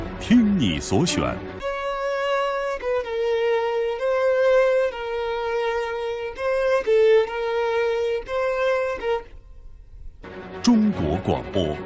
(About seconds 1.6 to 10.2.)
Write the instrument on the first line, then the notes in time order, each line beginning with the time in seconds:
violin
1.60 C#5
2.81 B4
3.04 A#4
3.99 C5
4.91 A#4
6.36 C5
6.86 A4
7.27 A#4
8.27 C5
9.00 A#4